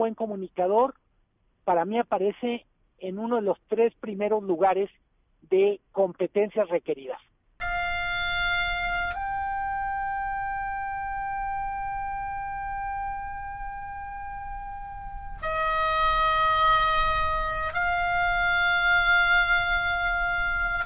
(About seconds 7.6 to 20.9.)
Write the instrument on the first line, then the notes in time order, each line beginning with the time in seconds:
oboe
7.60 F5
9.14 G5
15.42 D#5
17.73 F5